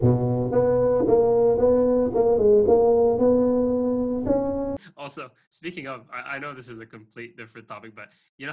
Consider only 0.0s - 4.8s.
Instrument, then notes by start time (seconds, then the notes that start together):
tuba
0.01 B2
0.51 B3
1.07 A#3
1.58 B3
2.14 A#3
2.37 G#3
2.67 A#3
3.18 B3
4.26 C#4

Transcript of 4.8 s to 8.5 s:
also speaking of I, I, know this is a complete different topic, but you know